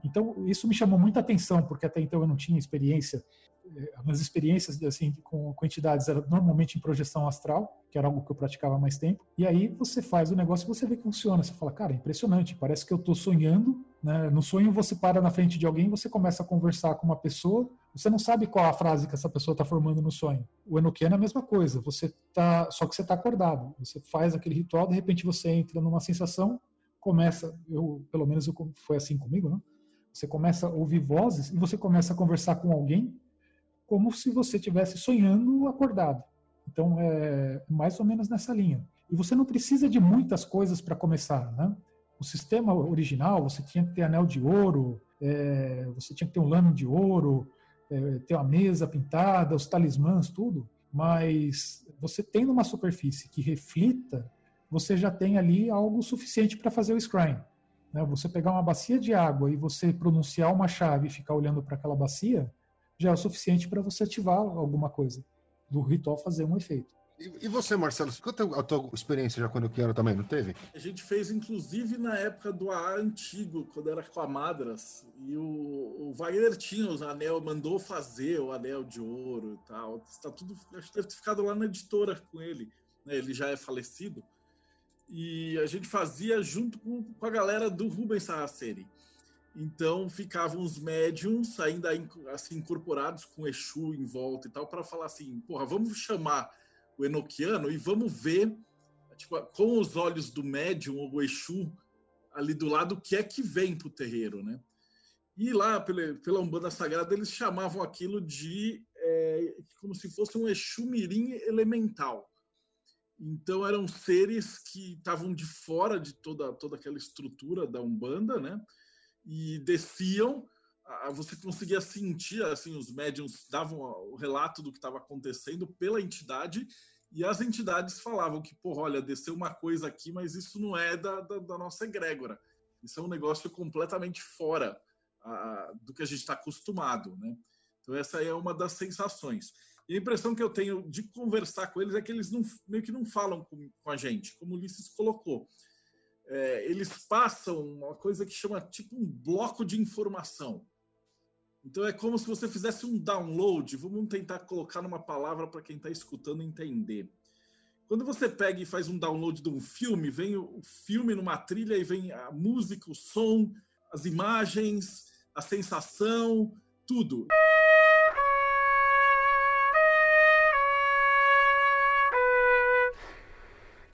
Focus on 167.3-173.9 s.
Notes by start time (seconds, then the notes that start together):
167.30 D#5
168.15 C#5
169.73 D#5
170.52 C#5
172.12 B4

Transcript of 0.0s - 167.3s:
Então isso me chamou muita atenção porque até então eu não tinha experiência eh, as experiências assim com, com entidades eram normalmente em projeção astral, que era algo que eu praticava há mais tempo. E aí você faz o negócio e você vê que funciona. Você fala, cara, é impressionante, parece que eu estou sonhando. Né? No sonho você para na frente de alguém, você começa a conversar com uma pessoa, você não sabe qual a frase que essa pessoa está formando no sonho. O Enochiano é a mesma coisa, você tá, só que você está acordado. Você faz aquele ritual, de repente você entra numa sensação, começa, eu pelo menos eu, foi assim comigo, né? Você começa a ouvir vozes e você começa a conversar com alguém como se você estivesse sonhando acordado. Então, é mais ou menos nessa linha. E você não precisa de muitas coisas para começar, né? O sistema original, você tinha que ter anel de ouro, é, você tinha que ter um lano de ouro, é, ter uma mesa pintada, os talismãs, tudo. Mas você tendo uma superfície que reflita, você já tem ali algo suficiente para fazer o scrying. Né? Você pegar uma bacia de água e você pronunciar uma chave e ficar olhando para aquela bacia, já é o suficiente para você ativar alguma coisa, do ritual fazer um efeito. E, você, Marcelo, qual a tua experiência já quando eu quero também, não teve? A gente fez, inclusive, na época do A antigo, quando era com a Madras, e o, o Wagner tinha os anel, mandou fazer o anel de ouro e tal. Está tudo, acho que deve ter ficado lá na editora com ele, né? ele já é falecido. E a gente fazia junto com, com a galera do Rubens Saraceni. Então ficavam os médiums ainda assim incorporados com Exu em volta e tal para falar assim, porra, vamos chamar o Enochiano e vamos ver tipo, com os olhos do médium ou Exu ali do lado o que é que vem para o terreiro, né? E lá pela, pela Umbanda Sagrada eles chamavam aquilo de é, como se fosse um Exu Mirim elemental. Então eram seres que estavam de fora de toda toda aquela estrutura da Umbanda, né? e desciam, você conseguia sentir, assim, os médiums davam o relato do que estava acontecendo pela entidade e as entidades falavam que, porra, olha, desceu uma coisa aqui, mas isso não é da, da, da nossa egrégora. Isso é um negócio completamente fora a, do que a gente está acostumado, né? Então essa é uma das sensações. E a impressão que eu tenho de conversar com eles é que eles não, meio que não falam com, com a gente, como o Ulisses colocou é, eles passam uma coisa que chama tipo um bloco de informação. Então é como se você fizesse um download. Vamos tentar colocar numa palavra para quem está escutando entender. Quando você pega e faz um download de um filme, vem o filme numa trilha e vem a música, o som, as imagens, a sensação, tudo.